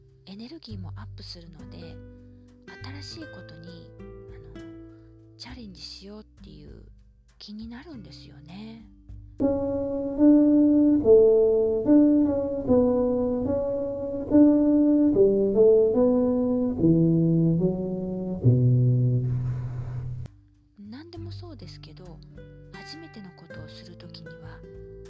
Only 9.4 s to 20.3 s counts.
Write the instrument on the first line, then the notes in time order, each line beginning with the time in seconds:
tuba
9.40 C#4
10.17 D4
11.03 A3
11.85 D4
12.24 C#4
12.67 B3
13.45 C#4
14.31 D4
15.14 G3
15.54 A3
15.94 B3
16.79 E3
17.59 F#3
18.44 B2